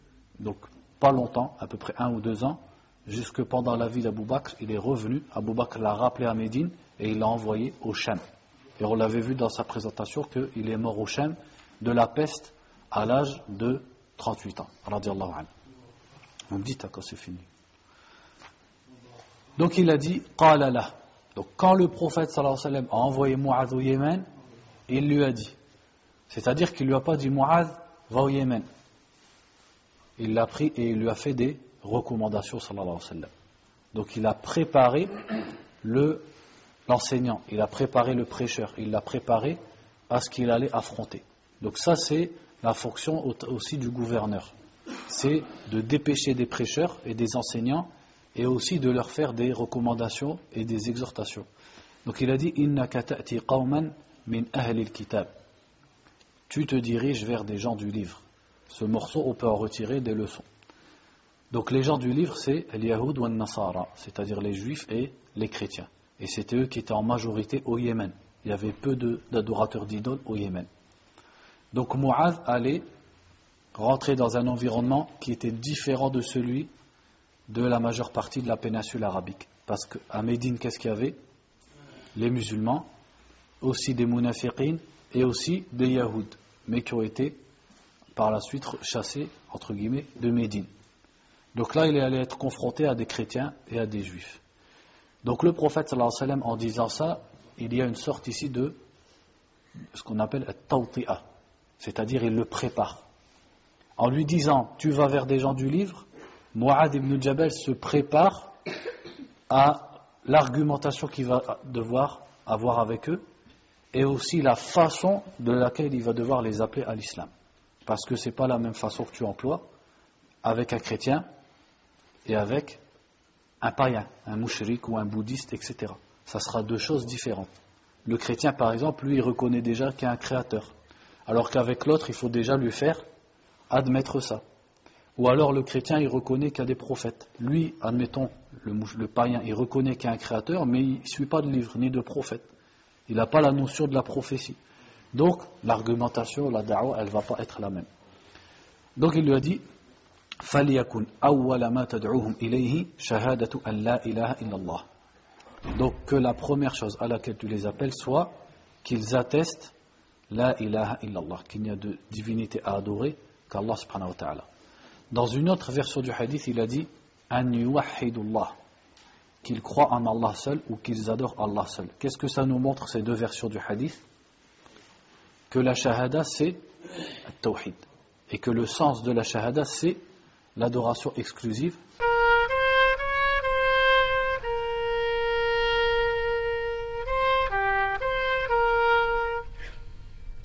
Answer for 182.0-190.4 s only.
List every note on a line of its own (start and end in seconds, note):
182.00 182.48 A#4
182.49 182.97 C5
182.98 183.42 C#5
183.42 184.38 C5
184.43 187.06 A#4
187.06 187.50 C5
187.50 187.98 G4
188.00 188.48 C5
188.48 189.44 A#4